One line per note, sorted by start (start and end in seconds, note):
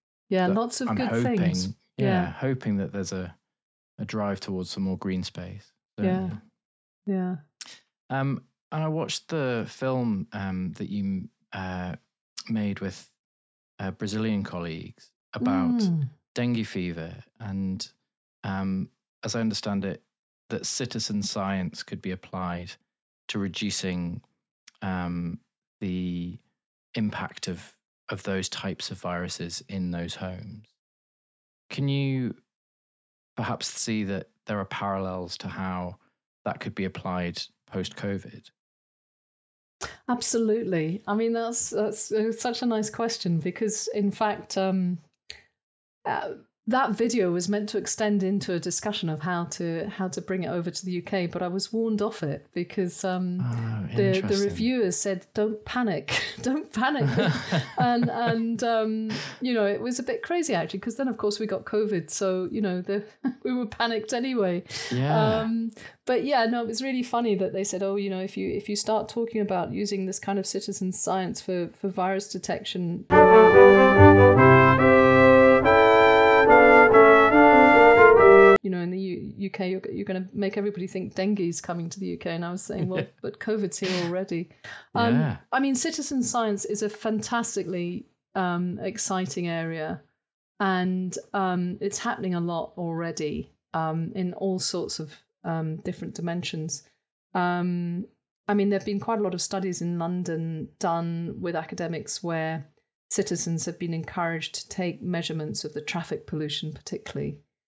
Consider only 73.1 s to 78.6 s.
73.10 73.51 F#3
73.10 73.28 D4
73.10 73.51 A4
73.10 74.37 D5
73.29 73.50 A3
73.51 73.94 G3
73.51 73.74 B3
73.51 74.78 G4
73.74 73.95 C4
73.95 74.35 G2
73.95 74.16 D4
74.16 74.35 B3
74.35 74.76 C3
74.35 74.77 E4
74.35 74.78 C5
74.76 75.61 C4
74.76 75.63 G4
74.76 75.63 C5
74.76 75.62 E5
75.61 76.46 C#4
75.61 76.45 E4
75.61 77.72 A4
75.61 76.48 G5
76.45 76.89 B3
76.45 76.87 D4
76.45 76.91 F5
76.91 77.30 A3
76.91 77.32 C#4
76.91 77.31 E5
77.30 77.51 D4
77.30 77.96 D4
77.30 78.15 F5
77.51 77.72 C4
77.72 77.96 A#3
77.72 78.56 A#4
77.96 78.17 A3
77.96 78.15 F4
78.15 78.56 G3
78.15 78.56 G4
78.15 78.56 E5